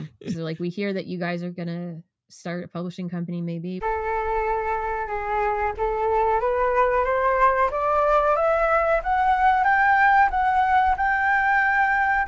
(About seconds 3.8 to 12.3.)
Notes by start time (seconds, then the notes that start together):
3.81 A4
5.07 G#4
5.77 A4
6.40 B4
7.04 C5
7.70 D5
8.36 E5
9.03 F#5
9.64 G5
10.30 F#5
10.96 G5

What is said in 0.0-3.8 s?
Um so like we hear that you guys are gonna start a publishing company, maybe.